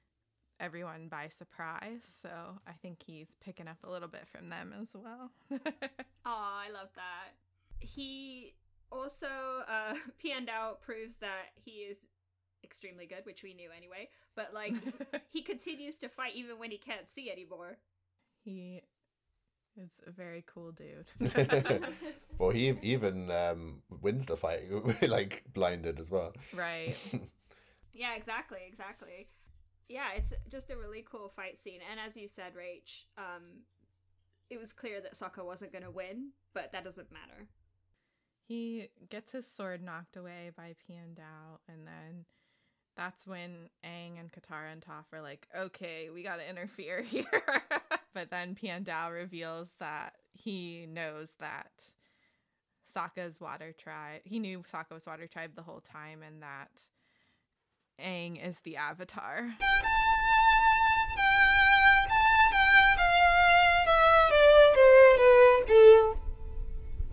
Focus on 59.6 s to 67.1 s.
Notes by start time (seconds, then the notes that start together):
59.60 G5
59.83 A5
61.16 G5
62.09 A5
62.52 G5
62.97 F5
63.86 E5
64.30 D5
64.75 C5
65.17 B4
65.68 A4